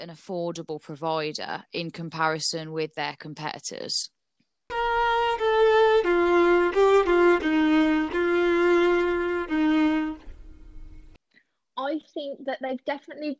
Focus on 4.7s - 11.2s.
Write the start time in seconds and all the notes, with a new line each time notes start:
4.70 A#4
5.38 A4
6.04 F4
6.73 G4
7.06 F4
7.42 D#4
8.12 F4
9.48 D#4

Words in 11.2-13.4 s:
I think that they've definitely